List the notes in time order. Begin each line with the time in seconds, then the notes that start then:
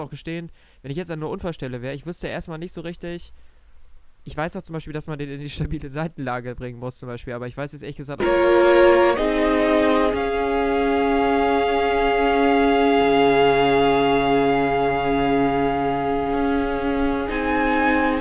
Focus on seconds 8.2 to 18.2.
8.20 A#3 F4 A#4 C#5
9.15 C4 D#4 G#4 D#5
10.11 C#4 F5
13.00 C#3
16.32 C#4
17.28 C4 D#4 G#5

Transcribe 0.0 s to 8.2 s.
auch gestehen, wenn ich jetzt an einer Unfallstelle wäre, ich wüsste erstmal nicht so richtig. Ich weiß auch zum Beispiel, dass man den in die stabile Seitenlage bringen muss, zum Beispiel, aber ich weiß jetzt ehrlich gesagt